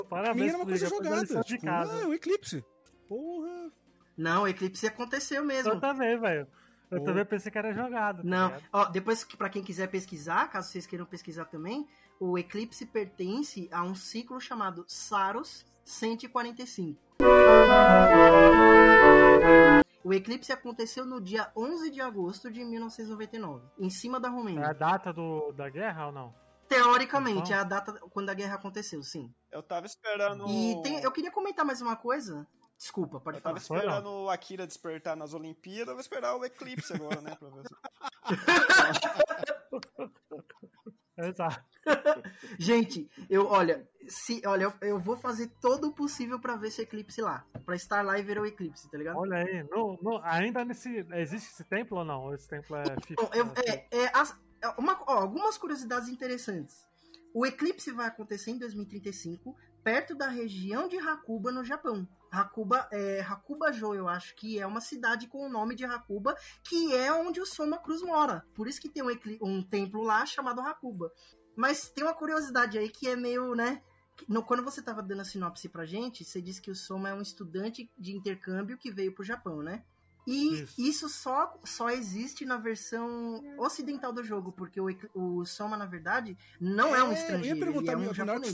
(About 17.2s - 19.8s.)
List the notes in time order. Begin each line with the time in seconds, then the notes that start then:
17.20 B3 F#4 B4 D5
17.45 A3
17.64 G#3 B3 E5
17.86 F#3
18.08 E3 E4 A4
18.30 G#4 D5
18.50 A3 A4
18.57 C#5
18.75 B4
18.97 D3 F#4
19.40 E3 E4 G#4
19.63 D4